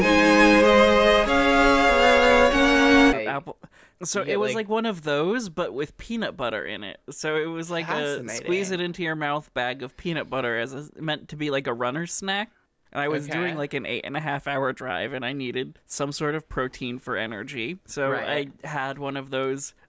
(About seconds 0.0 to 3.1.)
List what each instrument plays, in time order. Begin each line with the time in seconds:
0.00 cello G#3, viola D#4, violin C5 G#5
0.61 viola G#4, violin D#5
1.25 cello C#4, violin C#5 F5
1.88 cello B3
2.51 cello A#3, viola C#4, violin F#5